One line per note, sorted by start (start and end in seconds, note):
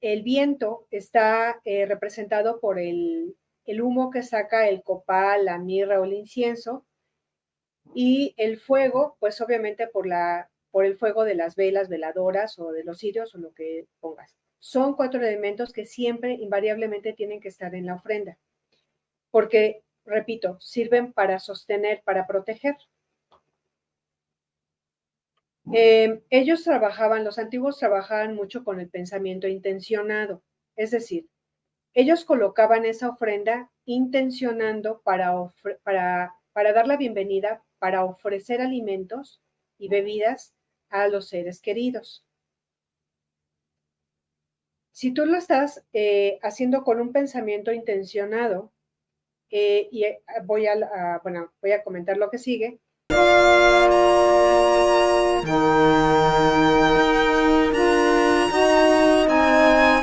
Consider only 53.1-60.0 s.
53.10 55.42 A#3
53.10 55.42 F4
53.10 55.41 D5
53.10 53.87 F5
53.91 55.44 A#5
55.42 56.95 D#3
55.42 57.73 D#4
55.42 58.51 A#4
55.42 57.72 G5
56.95 57.72 D#4
57.72 58.49 D4
57.72 58.49 F4
57.72 59.26 A#5
58.49 59.27 D#4
58.49 59.25 F#4
58.49 60.03 D#5
59.25 60.03 C4
59.25 60.02 D#4
59.25 60.03 G#5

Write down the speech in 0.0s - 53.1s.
viento está eh, representado por el, el humo que saca el copal, la mirra o el incienso, y el fuego, pues obviamente por, la, por el fuego de las velas, veladoras o de los cirios o lo que pongas. Son cuatro elementos que siempre, invariablemente, tienen que estar en la ofrenda, porque, repito, sirven para sostener, para proteger. Eh, ellos trabajaban, los antiguos trabajaban mucho con el pensamiento intencionado, es decir, ellos colocaban esa ofrenda intencionando para, para, para dar la bienvenida, para ofrecer alimentos y bebidas a los seres queridos. Si tú lo estás eh, haciendo con un pensamiento intencionado, eh, y eh, voy a, bueno, voy a comentar lo que sigue,